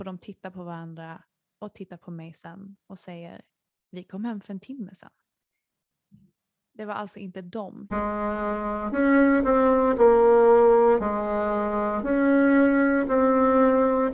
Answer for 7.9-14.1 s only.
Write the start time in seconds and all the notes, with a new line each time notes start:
7.90 G#3
8.91 C#4
9.44 C4
9.97 A#3
10.99 G#3
12.02 C#4
13.07 C4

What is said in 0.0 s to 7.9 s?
de tittar på varandra och tittar på mig sen och säger vi kom hem för en timme sen. Det var alltså inte dem